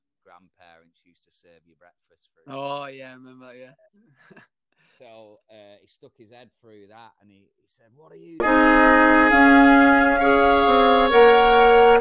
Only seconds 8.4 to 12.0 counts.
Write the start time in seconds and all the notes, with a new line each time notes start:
8.40 C4 D#4 G#4 D#5
9.30 C#4 F5
10.19 G#4 C#5
10.66 C4
11.09 A#3 A#4 F#5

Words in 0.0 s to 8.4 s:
Grandparents used to serve you breakfast through. oh yeah, I remember. that, Yeah. So uh, he stuck his head through that and he, he said, What are you